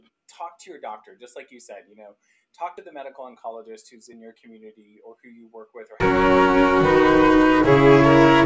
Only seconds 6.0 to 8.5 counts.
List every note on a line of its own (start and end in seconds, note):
6.00 6.80 F#3
6.00 6.84 C#4
6.00 7.64 F#4
6.00 6.81 A#4
6.80 7.62 D#3
6.80 7.64 D#4
6.80 7.65 B4
7.64 8.46 C#3
7.64 8.46 E4
7.64 8.04 G#4
7.64 8.46 C#5
8.04 8.45 A#4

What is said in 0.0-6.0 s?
talk to your doctor, just like you said, you know, talk to the medical oncologist who's in your community or who you work with or